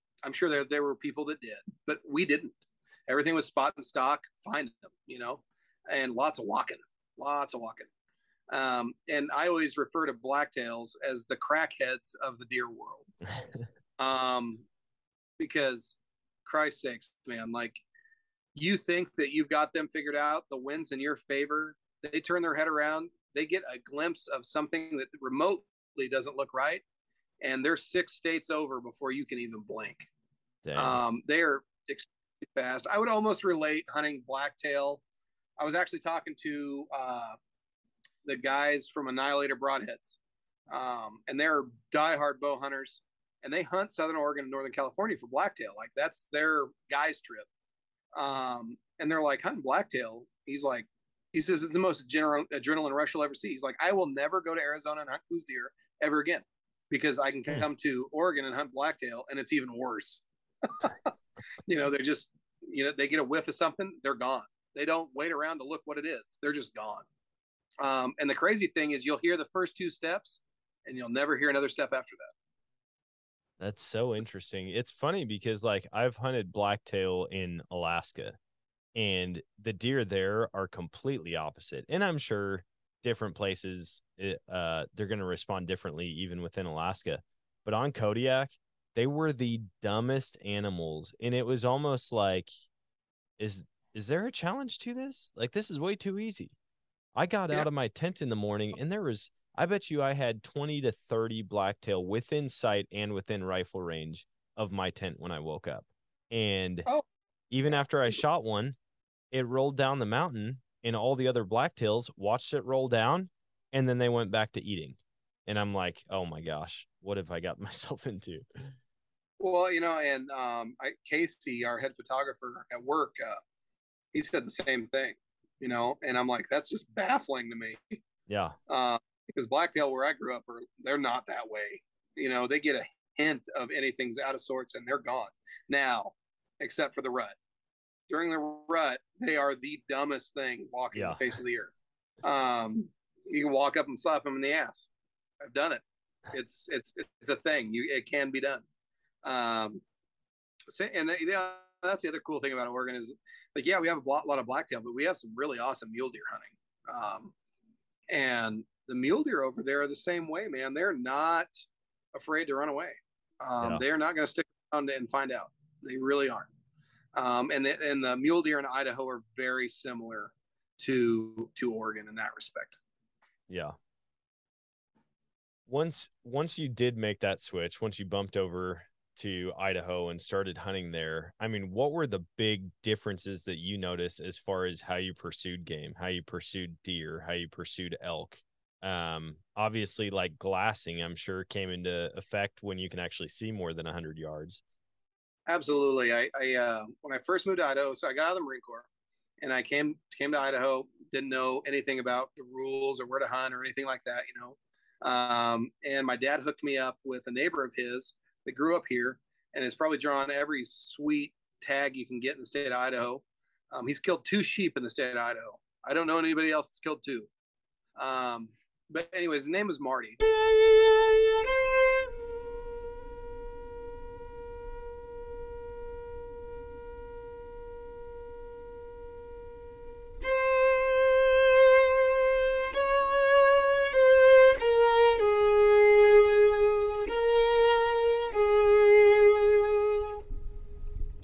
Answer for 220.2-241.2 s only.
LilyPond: \new Staff \with { instrumentName = "violin" } { \time 4/4 \tempo 4 = 96 a'2 c''4 ais'4~ | ais'1~ | ais'1~ | ais'1 |
c''1 | cis''2 c''4 ais'4 | gis'2. ais'4~ | ais'4 gis'2. | }